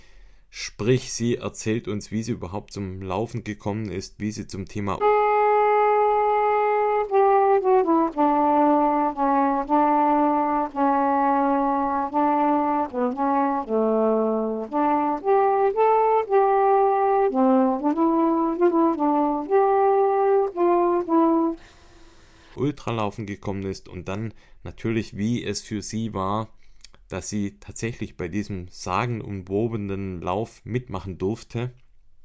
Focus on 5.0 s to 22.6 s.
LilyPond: \new Staff \with { instrumentName = "saxophone" } { \time 4/4 \tempo 4 = 116 gis'1 | g'4 fis'8 e'8 d'2 | cis'4 d'2 cis'4~ | cis'4.~ cis'16 d'4. b8 cis'16~ |
cis'8. a2 d'4 g'16~ | g'8. a'4 g'2 c'16~ | c'8. d'16 e'4~ e'16 f'16 e'8 d'4 | g'2 f'4 e'4 | }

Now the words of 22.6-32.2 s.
Ultralaufen gekommen ist und dann natürlich, wie es für sie war, dass sie tatsächlich bei diesem sagenumwobenen Lauf mitmachen durfte.